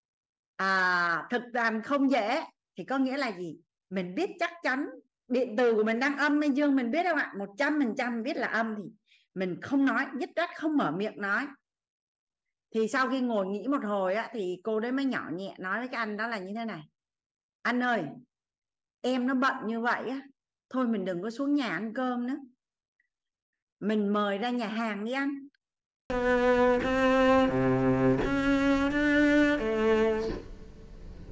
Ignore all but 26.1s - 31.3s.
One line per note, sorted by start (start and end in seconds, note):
26.10 26.80 B3
26.83 27.48 C4
27.48 28.18 C3
28.24 28.91 C#4
28.91 29.59 D4
29.59 30.28 A3